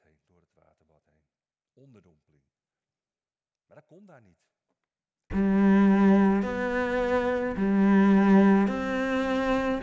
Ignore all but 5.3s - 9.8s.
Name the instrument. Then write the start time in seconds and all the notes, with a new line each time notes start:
cello
5.33 G3
6.42 B3
7.56 G3
8.67 C4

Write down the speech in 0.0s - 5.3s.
heen, door het waterbad heen. Onderdompeling. Maar dat kon daar niet.